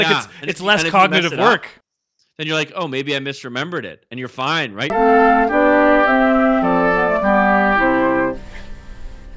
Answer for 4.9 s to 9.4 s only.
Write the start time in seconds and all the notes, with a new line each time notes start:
4.90 A3 C4 A4 F5
5.47 B3 D4 G4 D5
6.05 C4 E5
6.61 F3 A4 D5
6.93 B3
7.07 A3
7.21 G3 B3 G4
7.75 C3 E4 C5